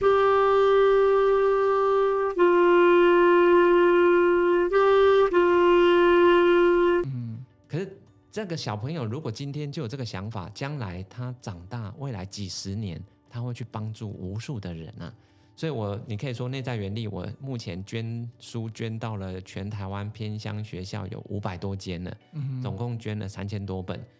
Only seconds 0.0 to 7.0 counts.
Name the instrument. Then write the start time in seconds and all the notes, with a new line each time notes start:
clarinet
0.01 G4
2.36 F4
4.70 G4
5.30 F4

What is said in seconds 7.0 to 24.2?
嗯，可是。这个小朋友如果今天就有这个想法，将来他长大，未来几十年他会去帮助无数的人啊！所以我，我你可以说内在原力，我目前捐书捐到了全台湾偏乡学校有五百多间了，总共捐了三千多本。